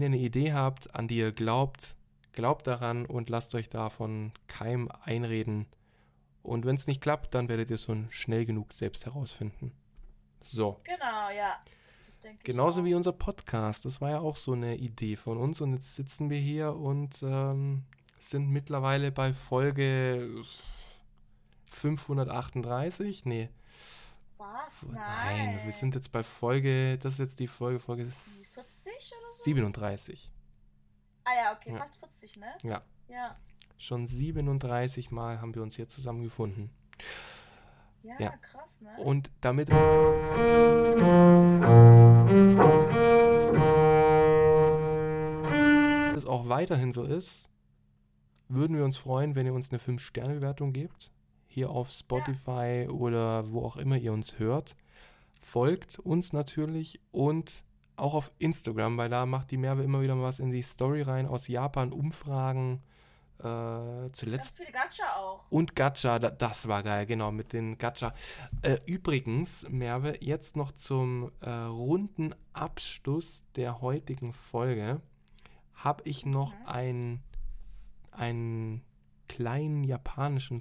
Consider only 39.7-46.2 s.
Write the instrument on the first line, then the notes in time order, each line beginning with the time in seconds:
double bass
39.70 D#3
40.35 A#3
40.99 F3
41.64 A#2
42.27 G3
42.64 D#3
42.91 A#3
43.55 D#3
45.50 D4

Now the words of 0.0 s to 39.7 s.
ihr eine Idee habt, an die ihr glaubt, glaubt daran und lasst euch davon keinem einreden. Und wenn es nicht klappt, dann werdet ihr es schon schnell genug selbst herausfinden. So. Genau, ja. Genauso wie unser Podcast. Das war ja auch so eine Idee von uns. Und jetzt sitzen wir hier und ähm, sind mittlerweile bei Folge 538. Nee, Was? Nein. nein, wir sind jetzt bei Folge, das ist jetzt die Folge, Folge 40 oder so? 37. Ah ja, okay, Ja. fast 40, ne? Ja, Ja. Schon 37 Mal haben wir uns hier zusammengefunden. Ja, Ja. krass, ne? Und damit